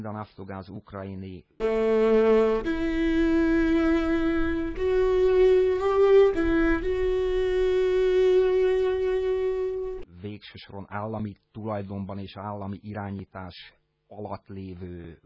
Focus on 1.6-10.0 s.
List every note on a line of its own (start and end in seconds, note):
1.60 2.64 A3
2.64 4.75 E4
4.76 5.79 F#4
5.79 6.32 G4
6.34 6.82 E4
6.82 9.98 F#4